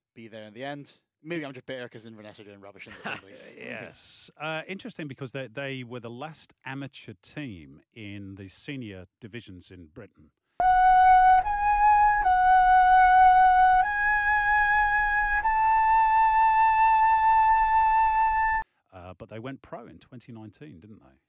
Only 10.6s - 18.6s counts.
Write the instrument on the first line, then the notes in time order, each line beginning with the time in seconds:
flute
10.60 F#5
11.43 G#5
12.23 F#5
13.82 G#5
15.42 A5